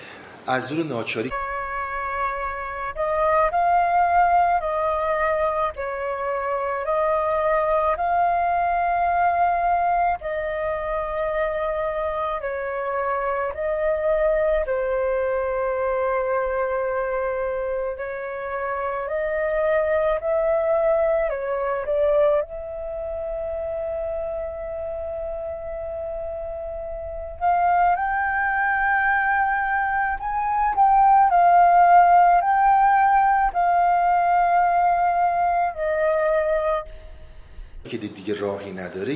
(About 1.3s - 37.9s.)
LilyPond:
\new Staff \with { instrumentName = "flute" } { \time 4/4 \tempo 4 = 54 cis''4. dis''8 f''4 dis''4 | cis''4 dis''4 f''2 | dis''2 cis''4 dis''4 | c''2. cis''4 |
dis''4 e''4 cis''8 d''8 e''4~ | e''2.~ e''8 f''8 | g''2 gis''8 g''8 f''4 | g''4 f''2 dis''4 | }